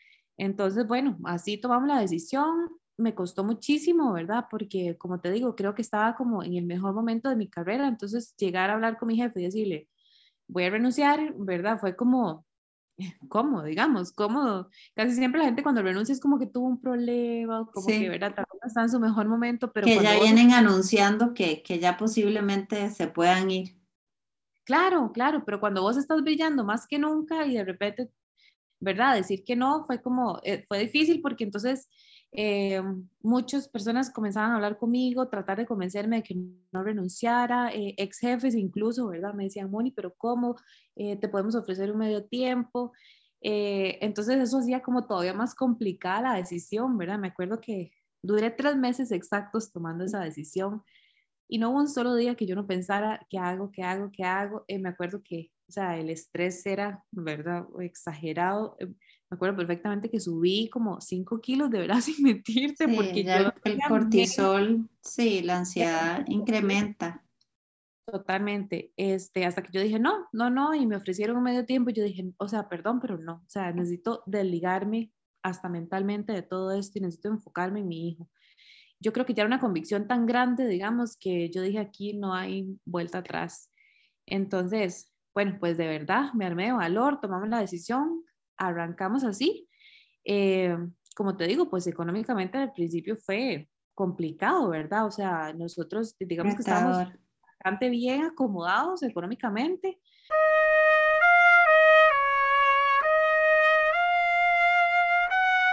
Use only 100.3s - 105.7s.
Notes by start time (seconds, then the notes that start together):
100.30 D#5
101.20 F5
101.66 D#5
102.10 C#5
103.01 D#5
103.92 F5
105.30 F#5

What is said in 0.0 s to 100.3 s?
Entonces, bueno, así tomamos la decisión. Me costó muchísimo, ¿verdad? Porque, como te digo, creo que estaba como en el mejor momento de mi carrera. Entonces, llegar a hablar con mi jefe y decirle, voy a renunciar, ¿verdad? Fue como, ¿cómo? Digamos, cómodo. Casi siempre la gente cuando renuncia es como que tuvo un problema, como que, ¿verdad? está en su mejor momento, pero... Que ya vienen anunciando que, que ya posiblemente se puedan ir. Claro, claro, pero cuando vos estás brillando más que nunca y de repente, ¿verdad? Decir que no fue como, eh, fue difícil porque entonces eh, muchas personas comenzaban a hablar conmigo, tratar de convencerme de que no renunciara, eh, ex jefes incluso, ¿verdad? Me decían, Moni, pero ¿cómo? Eh, te podemos ofrecer un medio tiempo. entonces eso hacía como todavía más complicada la decisión, ¿verdad? Me acuerdo que duré tres meses exactos tomando esa decisión y no hubo un solo día que yo no pensara, ¿qué hago? ¿Qué hago? ¿Qué hago? me acuerdo que, o sea, el estrés era, ¿verdad? Exagerado me acuerdo perfectamente que subí como 5 kilos de verdad sin mentirte, porque el cortisol, sí, la ansiedad incrementa. Totalmente, este, hasta que yo dije, no, no, no, y me ofrecieron un medio tiempo, yo dije, o sea, perdón, pero no, o sea, necesito desligarme hasta mentalmente de todo esto y necesito enfocarme en mi hijo. Yo creo que ya era una convicción tan grande, digamos, que yo dije, aquí no hay vuelta atrás. Entonces, bueno, pues de verdad, me armé de valor, tomamos la decisión, arrancamos así. Eh, como te digo, pues económicamente al principio fue complicado, ¿verdad? O sea, nosotros digamos que estábamos bastante bien acomodados económicamente